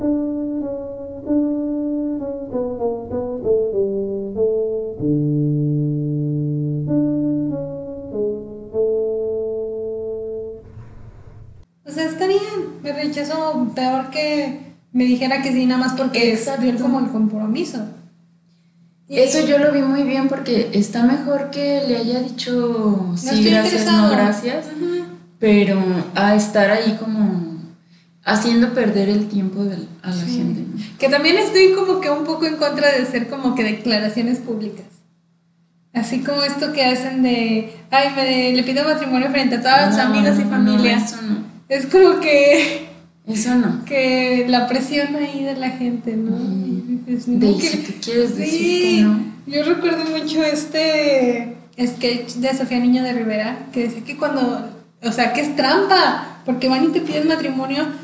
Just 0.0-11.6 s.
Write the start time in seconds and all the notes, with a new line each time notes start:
0.00 D4
0.61 C#4
1.26 D4
2.19 C#4
2.51 B3
2.78 A#3
3.10 B3
3.43 A3
3.72 G3
4.35 A3
4.99 D3
6.87 D4
7.49 C#4
8.11 G#3
8.72 A3